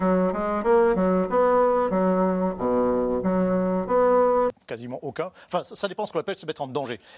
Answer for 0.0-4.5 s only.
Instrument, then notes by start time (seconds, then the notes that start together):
bassoon
0.00 F#3
0.32 G#3
0.63 A#3
0.95 F#3
1.29 B3
1.90 F#3
2.57 B2
3.23 F#3
3.87 B3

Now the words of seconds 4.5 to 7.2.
quasiment aucun. Enfin, ça, dépend ce qu'on appelle se mettre en danger.